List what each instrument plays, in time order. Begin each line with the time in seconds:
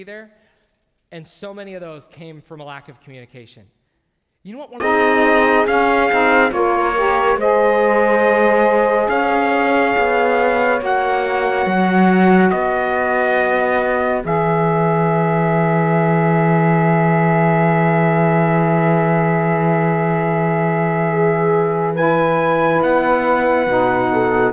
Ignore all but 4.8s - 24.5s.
4.80 cello C4, saxophone D#4, horn G#4, trumpet D#5
5.67 saxophone C#4, cello C#4, trumpet F5
6.10 cello C4, saxophone D#4
6.49 cello A#3, saxophone F4, horn A#4, trumpet C#5
6.95 saxophone G4
7.36 cello G#3, saxophone G#4, horn C5, trumpet D#5
9.09 cello C#4, horn C#5, trumpet F5
9.96 cello B3
10.79 cello A#3, saxophone F#4, trumpet F#5
11.65 cello F#3
12.50 cello B3, horn B4, trumpet D#5
14.22 cello E3, saxophone G#4, trumpet E5
21.10 horn G#4
21.94 saxophone E4, horn B4, trumpet G#5
22.82 cello B3, trumpet F#5
23.67 cello B2, saxophone D#4
24.12 horn A4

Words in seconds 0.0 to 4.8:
there. And so many of those came from a lack of communication. You know what one